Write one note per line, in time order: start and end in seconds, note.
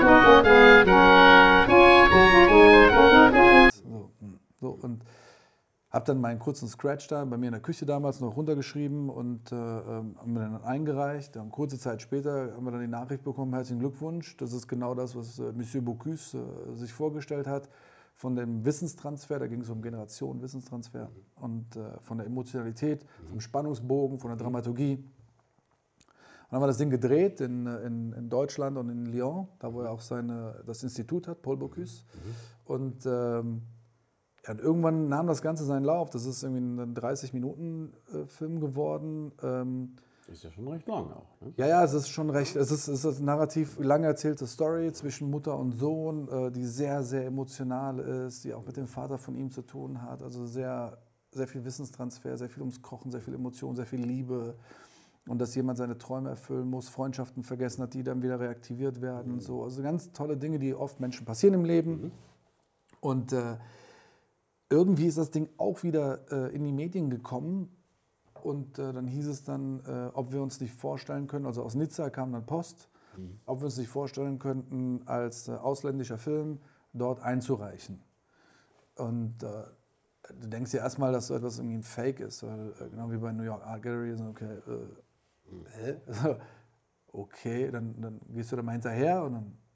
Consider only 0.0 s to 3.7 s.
0.00 0.21 B3
0.00 0.22 D#4
0.00 0.41 F#4
0.07 0.43 D#5
0.22 0.43 A#3
0.22 0.43 C#4
0.43 0.84 G#3
0.43 0.86 B3
0.43 0.85 G#4
0.43 0.84 F5
0.84 1.66 F#3
0.84 1.67 C#4
0.84 1.66 A#4
0.84 1.68 F#5
1.66 2.08 C#4
1.66 2.08 F4
1.66 2.69 C#5
1.66 2.10 G#5
2.09 2.48 F#3
2.09 2.29 F#4
2.09 2.47 A#5
2.29 2.49 F4
2.47 2.89 G#3
2.47 2.90 D#4
2.47 2.88 G#5
2.71 2.91 C5
2.88 3.11 A#3
2.88 3.10 C#4
2.88 3.31 A#4
2.88 3.29 F#5
3.10 3.31 C4
3.10 3.31 D#4
3.31 3.51 C#4
3.31 3.70 F4
3.31 3.70 G#4
3.31 3.70 G#5
3.51 3.70 C4